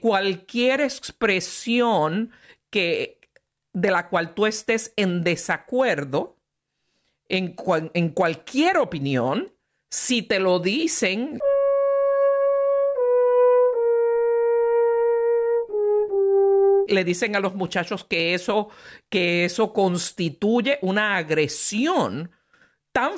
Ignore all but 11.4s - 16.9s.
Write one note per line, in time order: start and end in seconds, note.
11.40 12.95 C#5
12.95 13.73 B4
13.73 15.68 A#4
15.69 16.08 G#4
16.08 16.86 G4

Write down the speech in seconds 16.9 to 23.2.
le dicen a los muchachos que eso, que eso constituye una agresión tan